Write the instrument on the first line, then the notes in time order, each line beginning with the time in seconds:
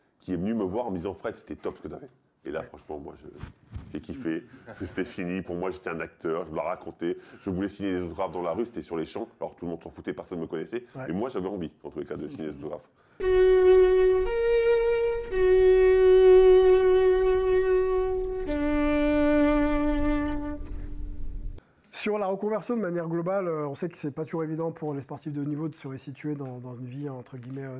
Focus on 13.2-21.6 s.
viola
13.20 F#4
14.25 A#4
15.30 F#4
18.45 D4